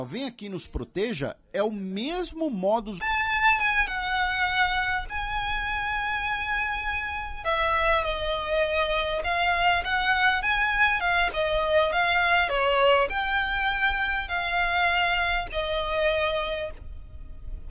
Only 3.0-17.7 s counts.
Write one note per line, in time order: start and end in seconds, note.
3.00 3.59 A5
3.59 3.87 G#5
3.87 5.05 F#5
5.09 7.44 G#5
7.44 8.03 E5
8.03 9.22 D#5
9.23 9.83 F5
9.84 10.42 F#5
10.42 11.00 G#5
11.00 11.30 F5
11.33 11.92 D#5
11.92 12.49 F5
12.49 13.08 C#5
13.09 14.28 G5
14.28 15.47 F5
15.52 16.70 D#5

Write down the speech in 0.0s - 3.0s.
vem aqui nos proteja, é o mesmo modus